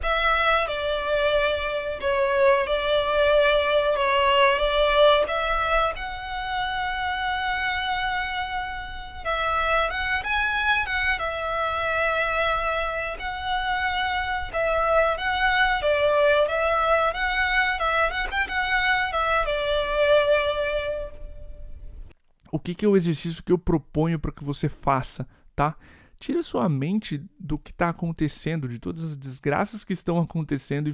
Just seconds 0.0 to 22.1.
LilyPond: \new Staff \with { instrumentName = "violin" } { \time 4/4 \tempo 4 = 91 e''4 d''2 cis''4 | d''2 cis''4 d''4 | e''4 fis''2.~ | fis''2 e''4 fis''8 gis''8~ |
gis''8 fis''8 e''2. | fis''2 e''4 fis''4 | d''4 e''4 fis''4 e''8 fis''16 g''16 | fis''4 e''8 d''2~ d''8 | }